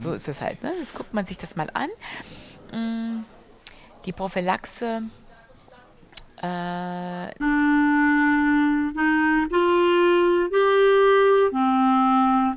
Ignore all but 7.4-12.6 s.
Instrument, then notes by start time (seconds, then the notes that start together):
clarinet
7.40 D4
8.94 D#4
9.50 F4
10.50 G4
11.51 C4